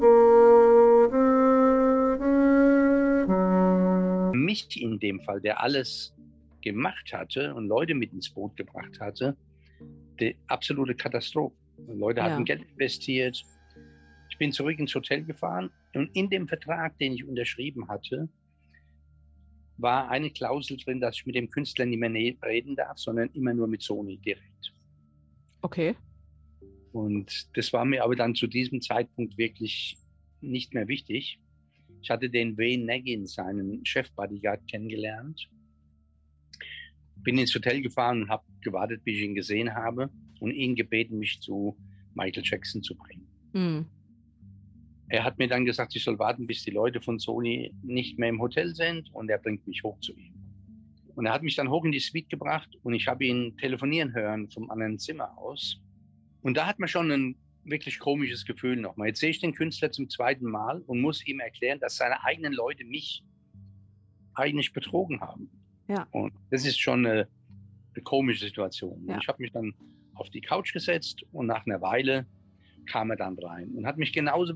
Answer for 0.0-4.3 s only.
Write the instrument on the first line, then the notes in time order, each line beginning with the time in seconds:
bassoon
0.00 A#3
1.10 C4
2.18 C#4
3.26 F#3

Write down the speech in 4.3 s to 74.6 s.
mich in dem Fall, der alles gemacht hatte und Leute mit ins Boot gebracht hatte, die absolute Katastrophe. Leute ja. hatten Geld investiert. Ich bin zurück ins Hotel gefahren und in dem Vertrag, den ich unterschrieben hatte, war eine Klausel drin, dass ich mit dem Künstler nicht mehr reden darf, sondern immer nur mit Sony direkt. Okay. Und das war mir aber dann zu diesem Zeitpunkt wirklich nicht mehr wichtig. Ich hatte den Wayne Naggin, seinen Chef-Bodyguard, kennengelernt. Bin ins Hotel gefahren und habe gewartet, bis ich ihn gesehen habe und ihn gebeten, mich zu Michael Jackson zu bringen. Mhm. Er hat mir dann gesagt, ich soll warten, bis die Leute von Sony nicht mehr im Hotel sind und er bringt mich hoch zu ihm. Und er hat mich dann hoch in die Suite gebracht und ich habe ihn telefonieren hören vom anderen Zimmer aus. Und da hat man schon ein wirklich komisches Gefühl nochmal. Jetzt sehe ich den Künstler zum zweiten Mal und muss ihm erklären, dass seine eigenen Leute mich eigentlich betrogen haben. Ja. Und das ist schon eine, eine komische Situation. Ja. Ich habe mich dann auf die Couch gesetzt und nach einer Weile kam er dann rein und hat mich genauso